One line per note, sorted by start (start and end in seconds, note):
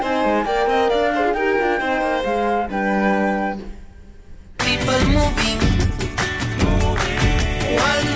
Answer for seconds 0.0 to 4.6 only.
0.00 0.24 C4
0.00 0.45 D#4
0.00 0.44 C5
0.00 0.45 G#5
0.24 0.44 G#3
0.44 0.66 A#3
0.44 1.12 A#4
0.44 0.68 D5
0.44 0.89 G5
0.66 0.89 C4
0.66 0.90 D#5
0.89 1.34 D4
0.89 1.12 D5
0.89 1.33 F5
1.14 1.37 G#4
1.14 1.24 C5
1.24 1.34 F4
1.33 1.56 D#4
1.33 1.59 G4
1.33 1.78 A#4
1.33 2.22 G5
1.59 1.80 D4
1.59 1.79 F4
1.79 2.01 C4
1.79 2.22 D#4
1.79 2.67 C5
2.01 2.23 A#3
2.22 2.69 G#3
2.22 2.66 G#4
2.22 2.68 F5
2.69 3.59 G3
2.69 3.58 D4
2.69 3.58 B4
2.69 3.59 G5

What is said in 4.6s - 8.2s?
people moving. One